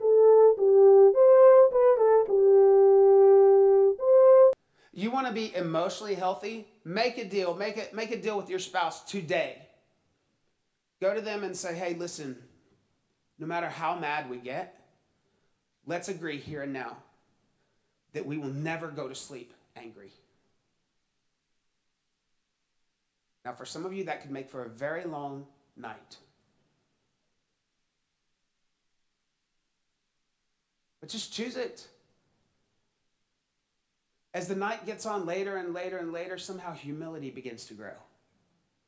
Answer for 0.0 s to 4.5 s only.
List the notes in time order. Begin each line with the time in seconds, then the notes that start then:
0.00 A4
0.57 G4
1.13 C5
1.71 B4
1.97 A4
2.28 G4
3.99 C5